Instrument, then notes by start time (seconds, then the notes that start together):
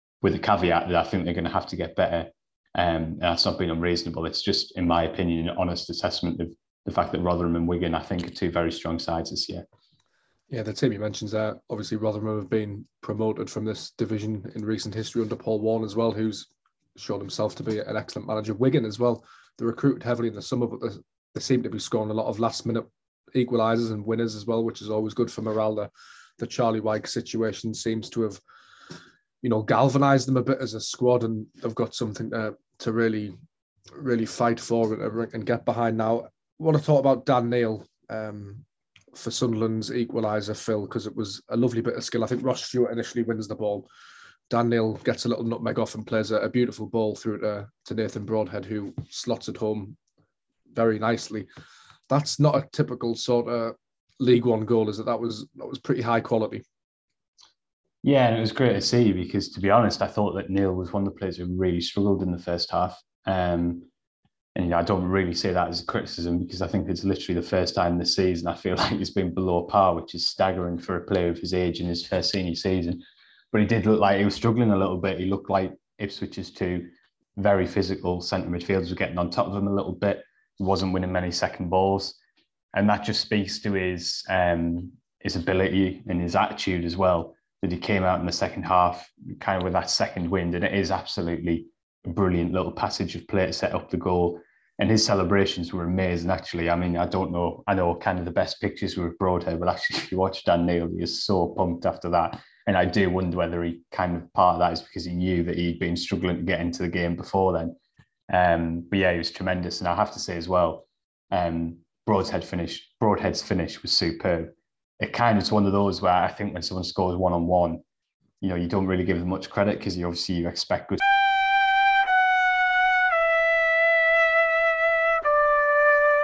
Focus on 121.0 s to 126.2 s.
trumpet
121.00 G5
122.06 F#5
123.11 E5
125.23 D5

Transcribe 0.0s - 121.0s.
with the caveat that I think they're going to have to get better. Um, and that's not being unreasonable. It's just, in my opinion, an honest assessment of the fact that Rotherham and Wigan, I think, are two very strong sides this year. Yeah, the team you mentioned there, obviously Rotherham have been promoted from this division in recent history under Paul Warne as well, who's shown himself to be an excellent manager. Wigan as well, they recruited heavily in the summer, but they, they seem to be scoring a lot of last minute equalisers and winners as well, which is always good for morale. The, the Charlie Wyke situation seems to have you know, galvanised them a bit as a squad, and they've got something to to really, really fight for and, get behind. Now, I want to talk about Dan Neil um, for Sunderland's equaliser, Phil, because it was a lovely bit of skill. I think Ross Stewart initially wins the ball. Dan Neil gets a little nutmeg off and plays a, a beautiful ball through to, to Nathan Broadhead, who slots it home very nicely. That's not a typical sort of League One goal, is it? That was that was pretty high quality. Yeah, and it was great to see because, to be honest, I thought that Neil was one of the players who really struggled in the first half. Um, and I don't really say that as a criticism because I think it's literally the first time this season I feel like he's been below par, which is staggering for a player of his age in his first senior season. But he did look like he was struggling a little bit. He looked like Ipswich's two very physical centre midfielders were getting on top of him a little bit. He wasn't winning many second balls, and that just speaks to his um, his ability and his attitude as well. That he came out in the second half, kind of with that second wind, and it is absolutely a brilliant little passage of play to set up the goal. And his celebrations were amazing, actually. I mean, I don't know, I know kind of the best pictures were Broadhead, but actually, if you watch Dan Neil, he is so pumped after that. And I do wonder whether he kind of part of that is because he knew that he'd been struggling to get into the game before then. Um, but yeah, he was tremendous. And I have to say as well, um, Broadhead finish, Broadhead's finish was superb. It kind of is one of those where I think when someone scores one on one, you know, you don't really give them much credit because you obviously you expect good